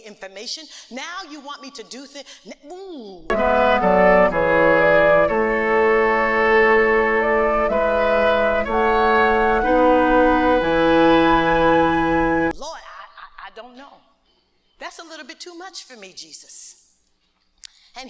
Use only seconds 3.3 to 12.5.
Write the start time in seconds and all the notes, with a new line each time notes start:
3.30 G#3 E5
3.36 B3 B4
3.80 F#3 A4 D5
4.30 E3 E4 G#4 C#5
4.80 D5
5.27 A3 A4 C#5
7.21 D5
7.69 G#3 B4 E5
8.64 A3 C#5
8.70 F#5
9.62 B3 D#4 B4
10.60 E3 E4 G#5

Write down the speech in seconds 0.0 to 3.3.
information. Now you want me to do things. Ooh,